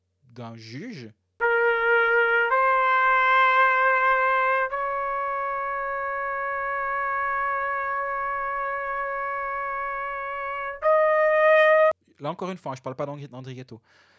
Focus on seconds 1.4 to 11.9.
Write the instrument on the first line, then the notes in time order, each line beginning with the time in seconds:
trumpet
1.40 A#4
2.50 C5
4.70 C#5
10.81 D#5